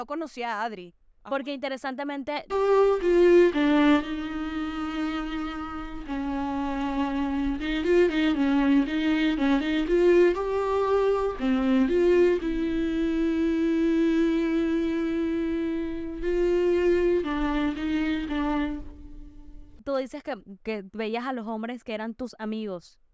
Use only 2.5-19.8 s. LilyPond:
\new Staff \with { instrumentName = "viola" } { \time 4/4 \tempo 4 = 118 g'4 f'4 d'4 dis'4~ | dis'2. cis'4~ | cis'2 dis'8 f'8 dis'8 cis'8~ | cis'8 dis'4 cis'8 dis'8 f'4 g'8~ |
g'4. c'4 f'4 e'8~ | e'1~ | e'2. f'4~ | f'4 d'4 dis'4 d'4 | }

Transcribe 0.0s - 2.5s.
no conocía a Adri. Porque interesantemente,